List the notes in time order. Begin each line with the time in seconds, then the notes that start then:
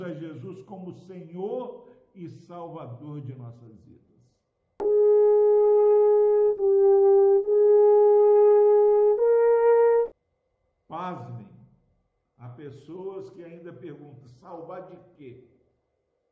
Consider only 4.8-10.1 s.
4.80 G#4
6.57 G4
7.44 G#4
9.18 A#4